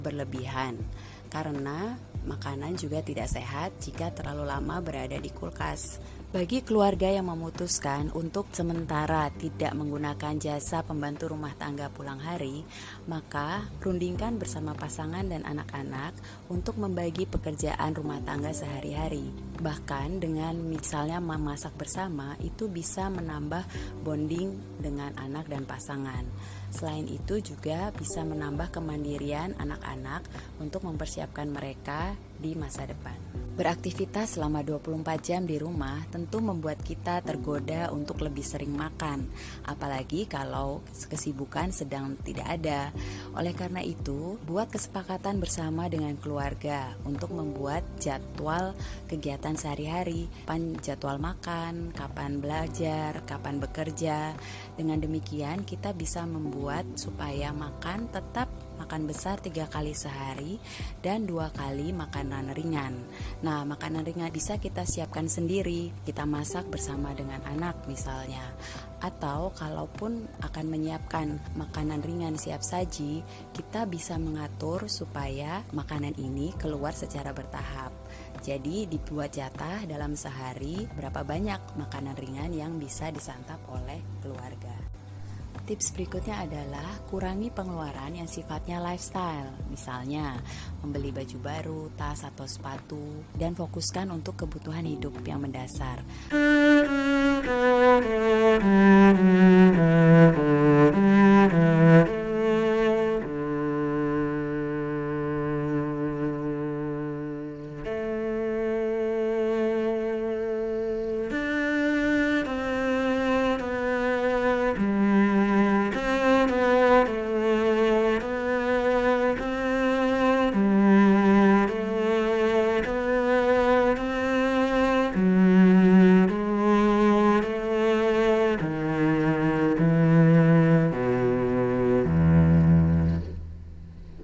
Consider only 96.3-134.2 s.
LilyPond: \new Staff \with { instrumentName = "cello" } { \time 4/4 \tempo 4 = 52 d'8 cis'8 b8 a8 g8 fis8 e8 d8 | g8 e8 a4 d2~ | d2 a2~ | a4 d'4 c'4 b4 |
g4 c'8 b8 a4 b4 | c'4 g4 a4 b4 | c'4 fis4 gis4 a4 | dis4 e4 b,4 e,4 | }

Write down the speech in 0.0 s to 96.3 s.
berlebihan, karena makanan juga tidak sehat jika terlalu lama berada di kulkas. Bagi keluarga yang memutuskan untuk sementara tidak menggunakan jasa pembantu rumah tangga pulang hari, maka rundingkan bersama pasangan dan anak-anak untuk membagi pekerjaan rumah tangga sehari-hari. Bahkan dengan misalnya memasak bersama itu bisa menambah bonding dengan anak dan pasangan. Selain itu juga bisa menambah kemandirian anak-anak untuk mempersiapkan mereka di masa depan. Beraktivitas selama 24 jam di rumah tentu membuat kita tergoda untuk lebih sering makan, apalagi kalau kesibukan sedang tidak ada. Oleh karena itu, buat kesepakatan bersama dengan keluarga untuk membuat jadwal kegiatan sehari-hari, kapan jadwal makan, kapan belajar, kapan bekerja. Dengan demikian, kita bisa membuat supaya makan tetap makan besar tiga kali sehari dan dua kali makanan ringan. Nah, makanan ringan bisa kita siapkan sendiri, kita masak bersama dengan anak misalnya. Atau kalaupun akan menyiapkan makanan ringan siap saji, kita bisa mengatur supaya makanan ini keluar secara bertahap. Jadi dibuat jatah dalam sehari berapa banyak makanan ringan yang bisa disantap oleh keluarga. Tips berikutnya adalah kurangi pengeluaran yang sifatnya lifestyle, misalnya membeli baju baru, tas atau sepatu, dan fokuskan untuk kebutuhan hidup yang mendasar.